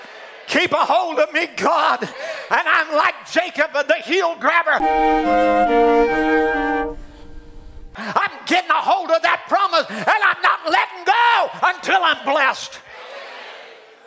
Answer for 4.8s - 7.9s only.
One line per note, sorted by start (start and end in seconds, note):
4.80 5.22 D#4
4.80 5.65 D#4
4.80 5.24 A#4
4.80 5.22 G5
5.22 5.66 G#3
5.22 5.66 C5
5.22 6.05 F5
5.65 6.08 A#3
5.65 6.07 D4
5.65 6.93 A#4
6.05 6.94 D#3
6.05 6.51 D#4
6.05 6.90 G5
6.53 6.95 D4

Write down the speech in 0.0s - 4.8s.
Keep a hold of me, God. And I'm like Jacob, the heel grabber.